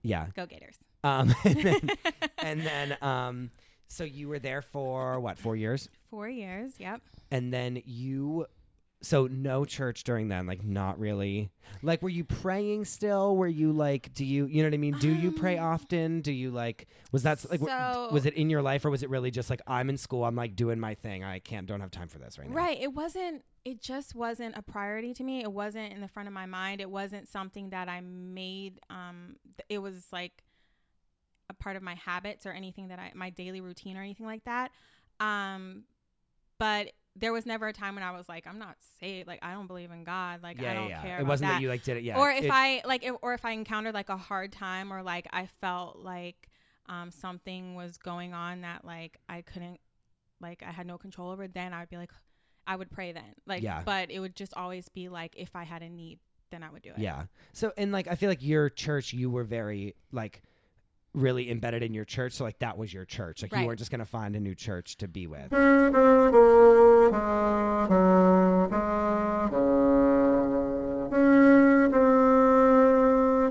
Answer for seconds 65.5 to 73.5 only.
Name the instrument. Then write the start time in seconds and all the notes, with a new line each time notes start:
bassoon
65.51 C#4
65.92 C4
66.31 A#3
67.10 G#3
67.88 F#3
68.70 G#3
69.50 C#3
71.10 C#4
71.91 C4